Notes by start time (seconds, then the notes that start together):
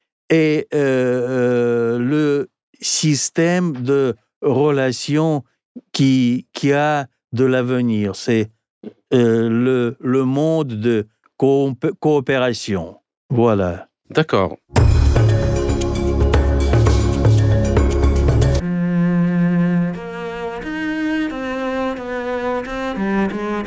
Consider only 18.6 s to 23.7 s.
18.60 F3
19.94 A#3
20.63 D#4
21.30 C4
21.97 B3
22.65 C4
22.96 G3
23.31 G#3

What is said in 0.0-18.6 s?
et le système de relations qui, qui a de l'avenir. C'est le, le monde de coopération. Voilà. D'accord.